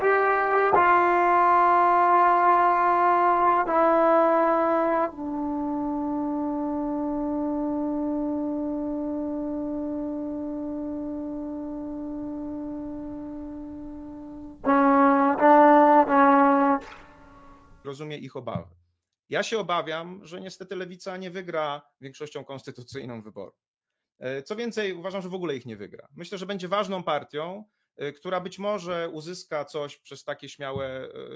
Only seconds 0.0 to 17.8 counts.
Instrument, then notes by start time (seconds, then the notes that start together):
trombone
0.00 G4
0.75 F4
3.66 E4
5.11 D4
14.65 C#4
15.39 D4
16.07 C#4